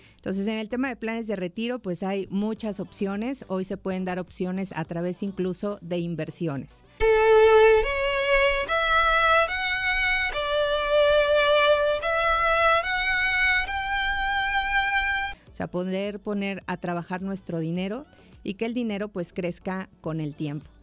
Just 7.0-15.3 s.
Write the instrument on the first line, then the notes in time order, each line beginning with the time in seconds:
violin
7.00 A4
7.83 C#5
8.67 E5
9.48 F#5
10.33 D5
12.02 E5
12.83 F#5
13.67 G5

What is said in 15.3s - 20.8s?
O sea, poder poner a trabajar nuestro dinero y que el dinero pues crezca con el tiempo.